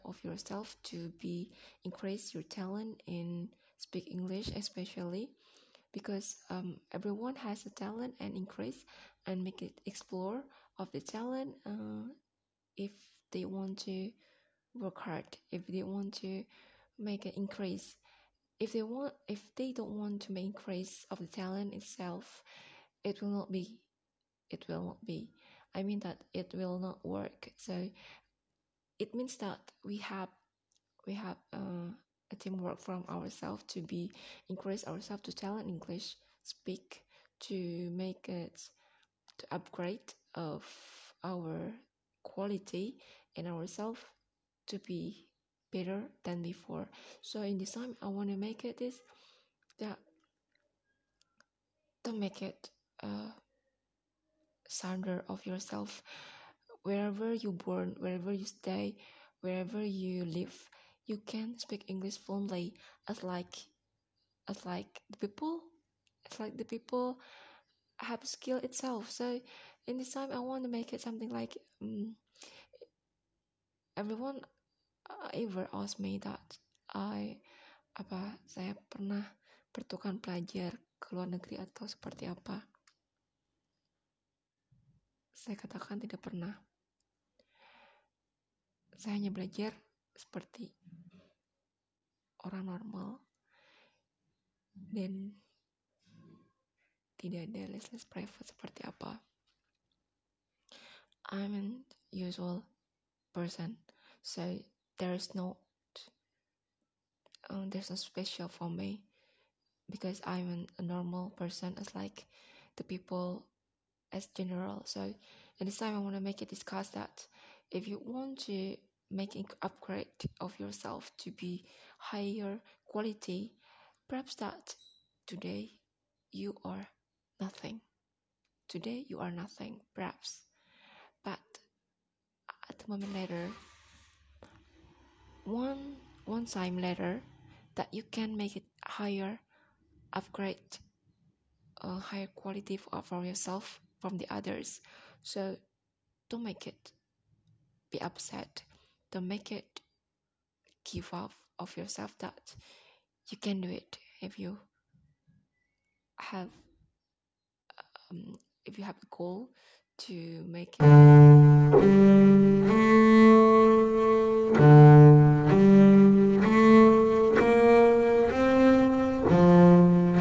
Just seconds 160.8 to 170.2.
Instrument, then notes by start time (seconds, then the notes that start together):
double bass
160.80 D3
161.79 G3
162.68 A3
164.58 D3
165.50 G3
166.44 A3
167.38 A#3
168.30 C4
169.29 F3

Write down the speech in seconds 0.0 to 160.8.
of yourself to be increase your talent in speak english especially because um, everyone has a talent and increase and make it explore of the talent uh, if they want to work hard if they want to make an increase. If they want if they don't want to make increase of the talent itself it will not be it will not be. I mean that it will not work. So it means that we have we have uh, a teamwork from ourselves to be increase ourselves to talent English speak to make it to upgrade of our quality and ourselves to be better than before. So in this time, I want to make it this that don't make it a sounder of yourself wherever you born, wherever you stay, wherever you live you can speak English fluently as like as like the people it's like the people have skill itself. So in this time I want to make it something like um, everyone uh, ever asked me that I apa saya pernah pertukaran pelajar ke luar negeri atau seperti apa? Saya katakan tidak pernah. Saya hanya belajar seperti orang normal dan tidak ada les-les private seperti apa. I'm an usual person, so there's no um, there's no special for me because I'm an, a normal person as like the people as general. So in this time, I want to make a discuss that if you want to making upgrade of yourself to be higher quality perhaps that today you are nothing. Today you are nothing perhaps. But at the moment later one one time later that you can make it higher upgrade a higher quality for, uh, for yourself from the others. So don't make it be upset don't make it. Give up of yourself that you can do it if you have um, if you have a goal to make